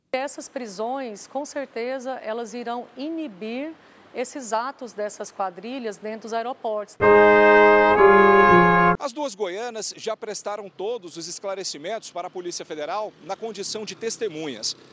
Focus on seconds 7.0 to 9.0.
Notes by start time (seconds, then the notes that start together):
7.00 G#3 D#4 G#4 C5
7.96 G3 F4 C#5
8.49 F3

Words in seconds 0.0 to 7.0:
Essas prisões, com certeza, elas irão inibir esses atos dessas quadrilhas dentro dos aeroportos.